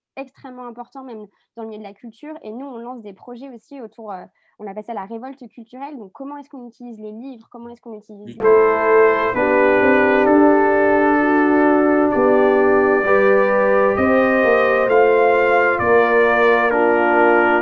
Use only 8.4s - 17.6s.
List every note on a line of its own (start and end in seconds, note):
8.40 9.32 A3
8.40 9.34 E4
8.40 9.33 A4
8.40 9.35 C5
9.34 9.80 B3
9.34 13.03 D4
9.34 11.20 G4
9.34 10.25 B4
9.81 10.26 C4
10.25 12.10 D4
10.25 12.10 A4
11.20 12.11 F#4
12.11 13.03 B3
12.11 13.04 G4
12.11 13.96 D5
13.03 13.95 G3
13.03 14.89 G4
13.03 13.96 B4
13.96 14.43 C4
13.96 15.81 C5
13.96 14.88 D#5
14.43 14.87 A#3
14.87 15.79 A3
14.87 16.70 F4
14.87 15.78 F5
15.78 17.62 A#3
15.78 16.73 A#4
15.78 16.70 D5
16.70 17.62 D4
16.70 17.62 F4
16.70 17.62 A#4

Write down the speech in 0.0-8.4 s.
extrêmement important même dans le milieu de la culture. Et nous, on lance des projets aussi autour, euh, on appelle ça la révolte culturelle. Donc, comment est-ce qu'on utilise les livres, comment est-ce qu'on utilise Mm.